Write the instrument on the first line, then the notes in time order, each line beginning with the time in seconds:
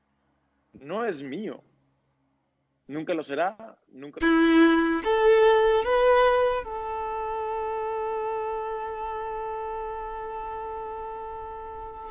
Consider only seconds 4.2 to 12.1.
violin
4.21 E4
5.03 A4
5.84 B4
6.63 A4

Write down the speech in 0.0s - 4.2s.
No es mío. Nunca lo será, nunca